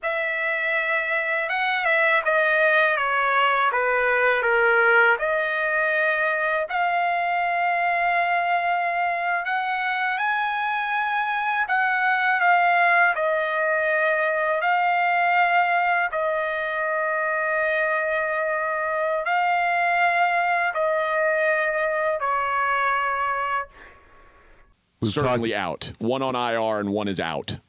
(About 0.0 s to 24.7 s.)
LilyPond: \new Staff \with { instrumentName = "trumpet" } { \time 4/4 \tempo 4 = 81 e''2 fis''8 e''8 dis''4 | cis''4 b'4 ais'4 dis''4~ | dis''4 f''2.~ | f''8. fis''4 gis''2 fis''16~ |
fis''8. f''4 dis''2 f''16~ | f''4.~ f''16 dis''2~ dis''16~ | dis''2 f''2 | dis''2 cis''2 | }